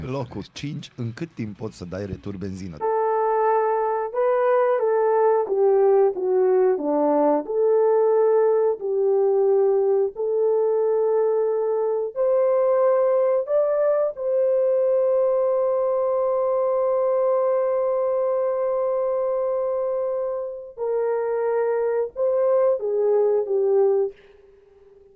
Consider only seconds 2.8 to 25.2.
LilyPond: \new Staff \with { instrumentName = "horn" } { \time 4/4 \tempo 4 = 90 a'2 b'4 a'4 | g'4 fis'4 d'4 a'4~ | a'4 g'2 a'4~ | a'2 c''2 |
d''4 c''2.~ | c''1~ | c''2. ais'4~ | ais'4 c''4 gis'4 g'4 | }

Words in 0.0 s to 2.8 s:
Locul 5. În cât timp poți să dai retur benzină?